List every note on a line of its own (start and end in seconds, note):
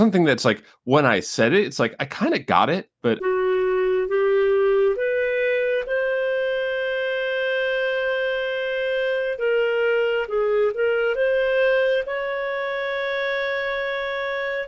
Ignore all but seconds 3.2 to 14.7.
3.20 4.07 F#4
4.07 4.95 G4
4.95 5.84 B4
5.86 9.38 C5
9.38 10.26 A#4
10.27 10.72 G#4
10.74 11.15 A#4
11.15 12.03 C5
12.06 14.68 C#5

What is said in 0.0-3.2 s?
something that's like when I said it, it's like I kind of got it, but